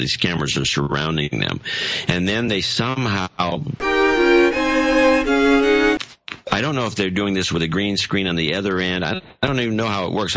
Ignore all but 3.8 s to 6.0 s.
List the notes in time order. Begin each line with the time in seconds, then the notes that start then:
3.80 D#4 G4 A#4 G5
4.16 C#4 F4
4.51 C4 D#4 C5 G#5
5.24 C#4 G#4 F5
5.62 D#4 F#5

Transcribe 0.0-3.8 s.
these cameras are surrounding them. And then they somehow